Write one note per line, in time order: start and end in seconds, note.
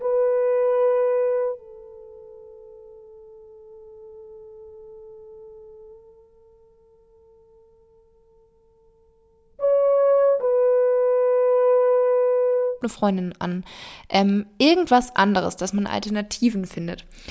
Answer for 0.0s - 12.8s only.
0.00 1.58 B4
1.58 9.58 A4
9.59 10.39 C#5
10.40 12.80 B4